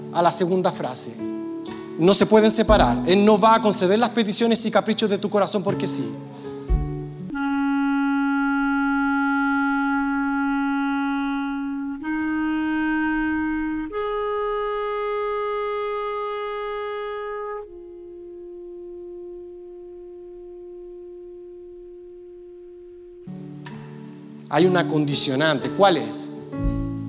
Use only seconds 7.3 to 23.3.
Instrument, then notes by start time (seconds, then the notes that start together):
clarinet
7.30 C#4
12.00 D#4
13.89 G#4
17.63 F4